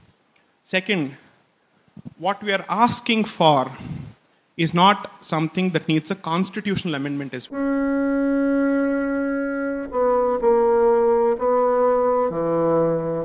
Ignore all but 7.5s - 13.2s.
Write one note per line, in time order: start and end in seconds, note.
7.50 9.88 C#4
9.91 10.38 B3
10.41 11.36 A#3
11.38 12.30 B3
12.30 13.25 E3